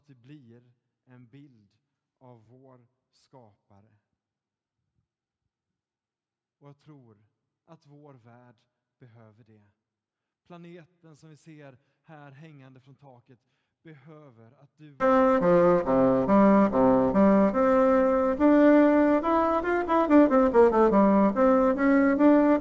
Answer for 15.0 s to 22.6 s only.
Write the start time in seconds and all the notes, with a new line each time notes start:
15.00 C4
15.40 F3
15.85 C3
16.26 G3
16.71 C3
17.13 G3
17.52 C4
18.38 D4
19.22 E4
19.62 F4
19.87 E4
20.08 D4
20.29 C4
20.52 A#3
20.70 A3
20.90 G3
21.34 C4
21.75 C#4
22.17 D4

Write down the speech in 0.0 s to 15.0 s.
att vi blir en bild av vår skapare. Och jag tror att vår värld behöver det. Planeten som vi ser här hängande från taket behöver att du